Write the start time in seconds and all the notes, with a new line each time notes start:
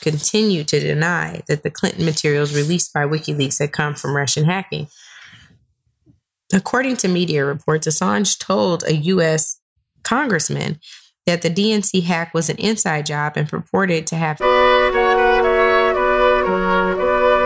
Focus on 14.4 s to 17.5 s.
14.40 B3 F#4 B4 D5
14.92 A#3 C#5 F#5
15.16 B4
15.42 C#5 E5
15.94 B3 B4 D5
16.42 F#3 A#4 C#5
16.96 B3 B4 D5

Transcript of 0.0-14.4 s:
continued to deny that the Clinton materials released by WikiLeaks had come from Russian hacking. According to media reports, Assange told a U.S. congressman that the DNC hack was an inside job and purported to have